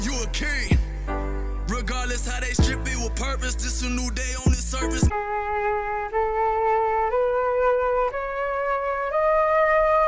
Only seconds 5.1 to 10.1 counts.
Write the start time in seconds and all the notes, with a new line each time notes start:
5.10 G#4
6.11 A4
7.10 B4
8.11 C#5
9.11 D#5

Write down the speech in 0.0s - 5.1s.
you a king. Regardless how they strip it with purpose, this a new day on the surface.